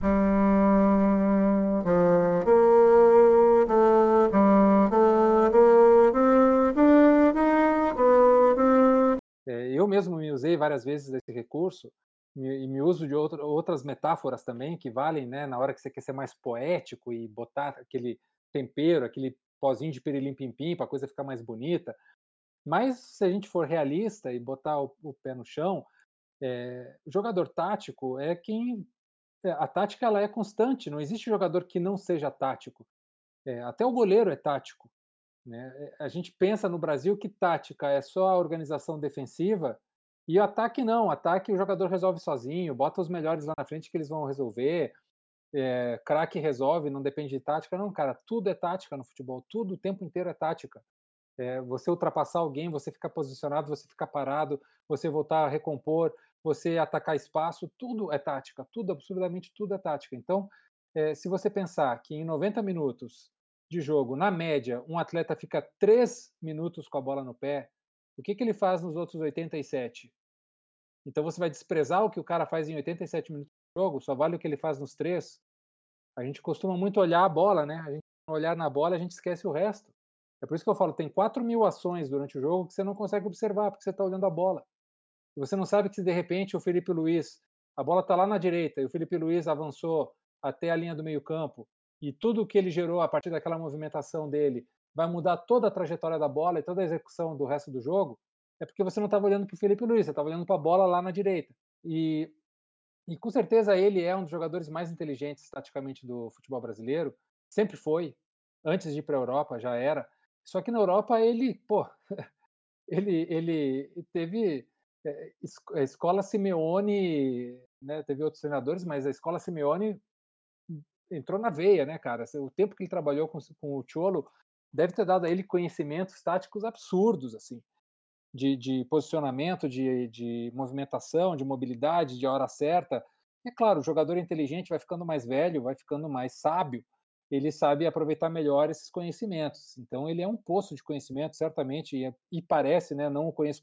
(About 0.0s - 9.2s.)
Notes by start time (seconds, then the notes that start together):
0.01 G3
1.84 F3
2.44 A#3
3.67 A3
4.32 G3
4.90 A3
5.51 A#3
6.12 C4
6.75 D4
7.33 D#4
7.95 B3
8.55 C4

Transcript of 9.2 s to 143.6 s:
É, eu mesmo me usei várias vezes desse recurso e me uso de outra, outras metáforas também que valem, né, na hora que você quer ser mais poético e botar aquele tempero, aquele pozinho de perilim pim pim para a coisa ficar mais bonita. Mas se a gente for realista e botar o, o pé no chão, é, jogador tático é quem é, a tática ela é constante, não existe jogador que não seja tático. É, até o goleiro é tático. Né? É, a gente pensa no Brasil que tática é só a organização defensiva e o ataque não. O ataque o jogador resolve sozinho, bota os melhores lá na frente que eles vão resolver. É, craque resolve, não depende de tática. Não, cara, tudo é tática no futebol, tudo o tempo inteiro é tática. É, você ultrapassar alguém, você ficar posicionado, você ficar parado, você voltar a recompor, você atacar espaço, tudo é tática, tudo, absurdamente tudo é tática. Então, é, se você pensar que em 90 minutos de jogo, na média, um atleta fica 3 minutos com a bola no pé, o que, que ele faz nos outros 87? Então você vai desprezar o que o cara faz em 87 minutos de jogo, só vale o que ele faz nos 3? A gente costuma muito olhar a bola, né? A gente olhar na bola, a gente esquece o resto. É por isso que eu falo, tem 4 mil ações durante o jogo que você não consegue observar, porque você está olhando a bola. E você não sabe que se de repente o Felipe Luiz, a bola está lá na direita, e o Felipe Luiz avançou até a linha do meio campo, e tudo o que ele gerou a partir daquela movimentação dele vai mudar toda a trajetória da bola e toda a execução do resto do jogo, é porque você não estava olhando para o Felipe Luiz, você estava olhando para a bola lá na direita. E, e com certeza ele é um dos jogadores mais inteligentes taticamente do futebol brasileiro, sempre foi, antes de ir para a Europa já era. Só que na Europa ele, pô, ele, ele teve é, a escola Simeone, né, teve outros treinadores, mas a escola Simeone entrou na veia, né, cara? O tempo que ele trabalhou com, com o Cholo deve ter dado a ele conhecimentos táticos absurdos, assim, de, de posicionamento, de, de movimentação, de mobilidade, de hora certa. É claro, o jogador inteligente vai ficando mais velho, vai ficando mais sábio, ele sabe aproveitar melhor esses conhecimentos. Então, ele é um poço de conhecimento, certamente, e, e parece, né, não o conheço